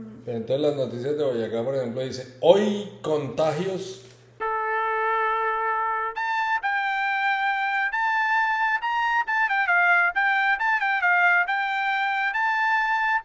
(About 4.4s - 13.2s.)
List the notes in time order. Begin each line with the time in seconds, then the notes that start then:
4.40 A4
6.15 A5
6.62 G5
7.92 A5
8.81 A#5
9.26 A5
9.49 G5
9.67 F5
10.14 G5
10.59 A5
10.80 G5
11.01 F5
11.47 G5
12.33 A5